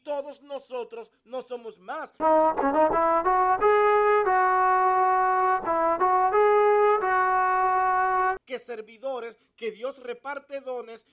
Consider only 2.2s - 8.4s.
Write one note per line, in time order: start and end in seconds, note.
2.20 2.54 D#4
2.61 2.73 C#4
2.73 2.90 D#4
2.92 3.24 E4
3.24 3.59 F#4
3.61 4.25 G#4
4.25 5.61 F#4
5.65 5.99 E4
5.99 6.32 F#4
6.32 7.00 G#4
7.01 8.37 F#4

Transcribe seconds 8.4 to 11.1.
que servidores, que Dios reparte dones